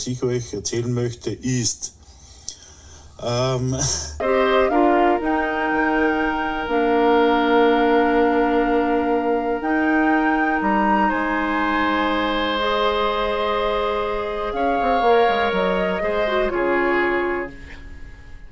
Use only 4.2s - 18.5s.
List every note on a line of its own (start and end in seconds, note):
4.20 4.69 C4
4.20 4.72 G4
4.20 4.70 C5
4.20 4.69 D#5
4.69 5.18 D4
4.69 5.19 F4
4.69 11.08 A#4
4.69 5.18 F5
5.19 6.67 D#4
5.19 5.71 D#4
5.19 6.67 G5
5.71 6.67 D#3
6.67 9.60 A#3
6.67 9.62 D4
6.67 9.61 F5
9.60 10.59 D#4
9.60 12.57 D#4
9.60 10.59 G5
10.61 11.10 G3
10.61 11.10 A#5
11.08 14.52 G#3
11.08 14.52 C5
11.08 12.58 G#5
12.58 15.04 G#4
12.58 14.52 D#5
14.52 14.77 C#4
14.52 16.02 C#5
14.52 15.50 F5
14.81 15.01 C4
15.01 15.25 A#3
15.01 16.00 A#4
15.28 15.52 G#3
15.52 16.01 F#3
15.52 16.49 D#5
16.00 16.51 G#3
16.00 16.25 G#4
16.00 16.51 C5
16.27 16.49 F#4
16.49 17.51 C#3
16.49 17.47 F4
16.49 17.51 G#4
16.49 17.47 C#5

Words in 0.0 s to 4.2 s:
ich euch erzählen möchte, ist, ähm,